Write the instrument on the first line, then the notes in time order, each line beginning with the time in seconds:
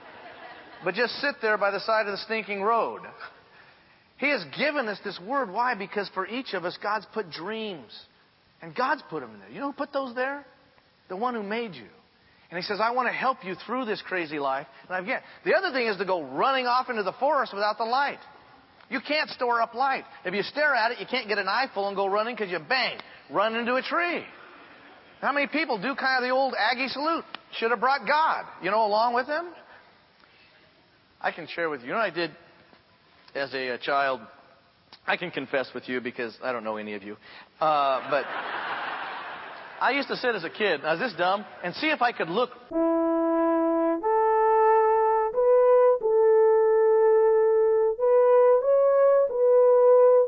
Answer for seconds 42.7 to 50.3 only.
horn
42.71 E4
44.01 A4
45.33 B4
46.01 A4
47.98 B4
48.61 C#5
49.29 B4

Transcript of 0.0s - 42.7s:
But just sit there by the side of the stinking road. He has given us this word. Why? Because for each of us, God's put dreams. And God's put them in there. You know who put those there? The one who made you. And he says, I want to help you through this crazy life. And I've get. The other thing is to go running off into the forest without the light. You can't store up light. If you stare at it, you can't get an eyeful and go running because you bang, run into a tree. How many people do kind of the old Aggie salute? Should have brought God, you know, along with them. I can share with you. You know, I did as a, a child. I can confess with you because I don't know any of you, uh, but I used to sit as a kid. I was this dumb and see if I could look